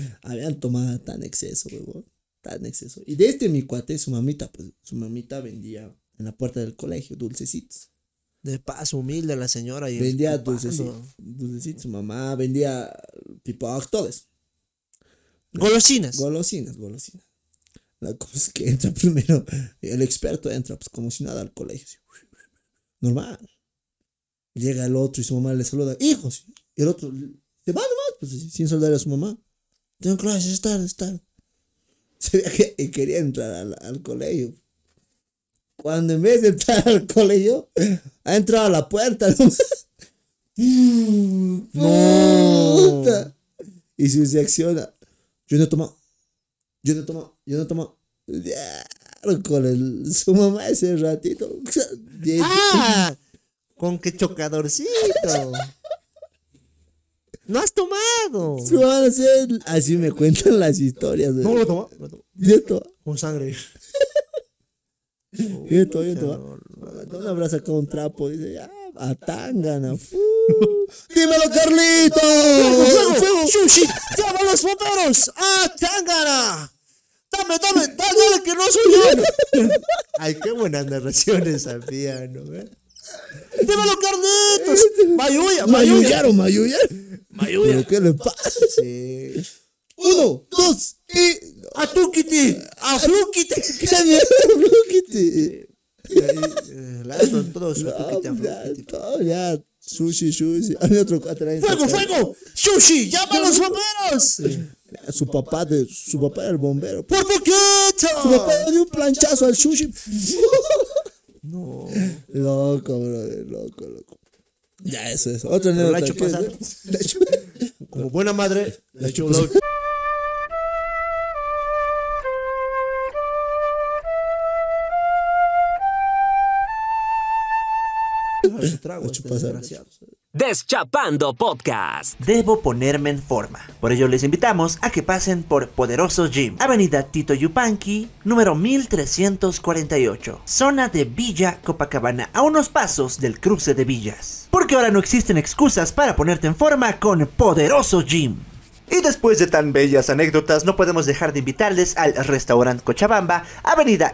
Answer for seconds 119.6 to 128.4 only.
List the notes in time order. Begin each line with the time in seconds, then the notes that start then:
119.60 D5
120.49 E5
121.34 D5
122.23 C5
123.13 D5
124.03 E5
124.89 F5
125.78 G5
126.66 A5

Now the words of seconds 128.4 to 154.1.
su trago. La ha hecho este pasar. Deschapando Podcast. Debo ponerme en forma. Por ello les invitamos a que pasen por Poderoso Gym, Avenida Tito Yupanqui, número 1348, zona de Villa Copacabana, a unos pasos del cruce de villas. Porque ahora no existen excusas para ponerte en forma con Poderoso Gym. Y después de tan bellas anécdotas, no podemos dejar de invitarles al restaurante Cochabamba, Avenida